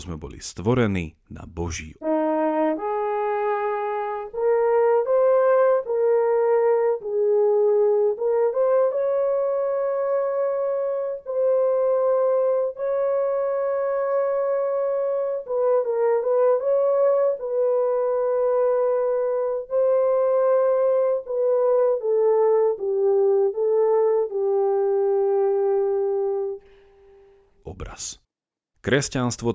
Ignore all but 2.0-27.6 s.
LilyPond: \new Staff \with { instrumentName = "horn" } { \time 4/4 \tempo 4 = 78 dis'4 gis'2 ais'4 | c''4 ais'4. gis'4. | ais'8 c''8 cis''2. | c''2 cis''2~ |
cis''4. b'8 ais'8 b'8 cis''4 | b'2. c''4~ | c''4 b'4 a'4 g'4 | a'4 g'2. | }